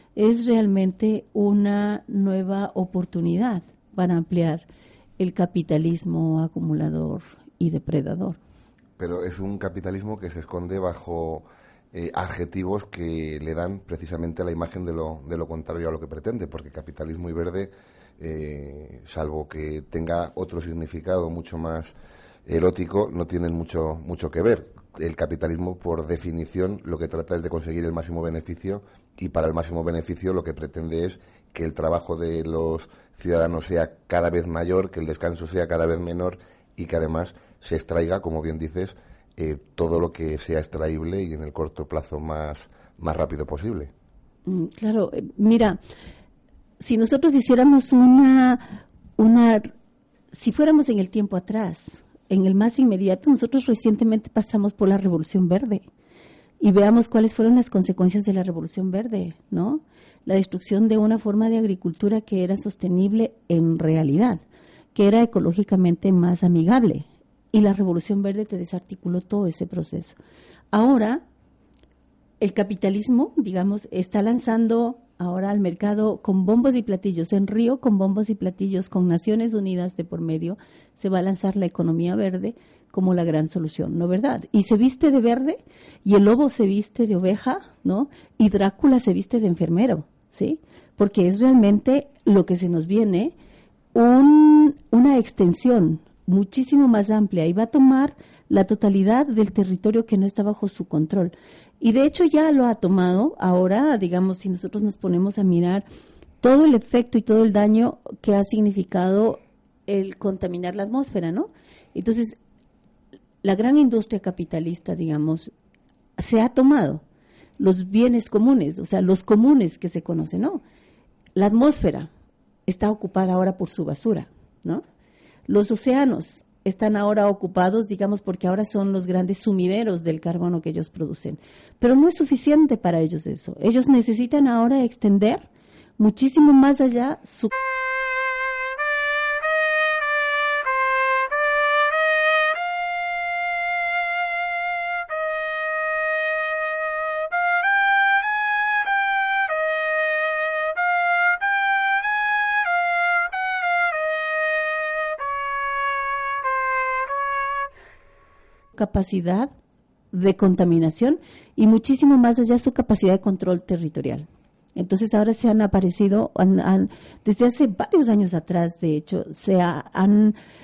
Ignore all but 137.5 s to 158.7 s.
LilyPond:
\new Staff \with { instrumentName = "trumpet" } { \time 4/4 \tempo 4 = 95 c''2 d''4 dis''4 | d''4 c''4 d''4 dis''4 | f''1 | dis''2.~ dis''8 f''8 |
g''4 gis''4 g''4 dis''4~ | dis''4 f''4 g''4 gis''4 | f''4 fis''8 f''8 dis''2 | cis''2 c''4 cis''4 | }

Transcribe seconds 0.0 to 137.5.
es realmente una nueva oportunidad para ampliar el capitalismo acumulador y depredador. Pero es un capitalismo que se esconde bajo eh, adjetivos que le dan precisamente la imagen de lo, de lo contrario a lo que pretende, porque capitalismo y verde, eh, salvo que tenga otro significado mucho más erótico, no tienen mucho, mucho que ver. el capitalismo, por definición, lo que trata es de conseguir el máximo beneficio y para el máximo beneficio lo que pretende es que el trabajo de los ciudadanos sea cada vez mayor, que el descanso sea cada vez menor y que además se extraiga, como bien dices, eh, todo lo que sea extraíble y en el corto plazo más, más rápido posible. Mm, claro, eh, mira, si nosotros hiciéramos una, una, si fuéramos en el tiempo atrás, en el más inmediato, nosotros recientemente pasamos por la Revolución Verde y veamos cuáles fueron las consecuencias de la Revolución Verde, ¿no? La destrucción de una forma de agricultura que era sostenible en realidad, que era ecológicamente más amigable. Y la Revolución Verde te desarticuló todo ese proceso. Ahora, el capitalismo, digamos, está lanzando ahora al mercado con bombos y platillos. En Río, con bombos y platillos, con Naciones Unidas de por medio, se va a lanzar la economía verde como la gran solución, ¿no verdad? Y se viste de verde y el lobo se viste de oveja, ¿no? Y Drácula se viste de enfermero, ¿sí? Porque es realmente lo que se nos viene un, una extensión muchísimo más amplia y va a tomar la totalidad del territorio que no está bajo su control. Y de hecho ya lo ha tomado. Ahora, digamos, si nosotros nos ponemos a mirar todo el efecto y todo el daño que ha significado el contaminar la atmósfera, ¿no? Entonces, la gran industria capitalista, digamos, se ha tomado los bienes comunes, o sea, los comunes que se conocen, ¿no? La atmósfera está ocupada ahora por su basura, ¿no? Los océanos están ahora ocupados, digamos, porque ahora son los grandes sumideros del carbono que ellos producen. Pero no es suficiente para ellos eso. Ellos necesitan ahora extender muchísimo más allá su